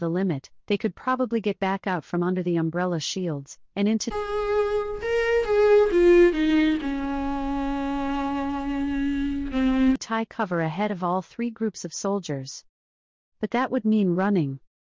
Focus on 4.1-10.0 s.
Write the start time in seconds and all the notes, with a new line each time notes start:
4.10 G#4
5.02 A#4
5.45 G#4
5.91 F4
6.32 D#4
6.81 C#4
9.51 C4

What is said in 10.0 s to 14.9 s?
TIE cover ahead of all three groups of soldiers. But that would mean running.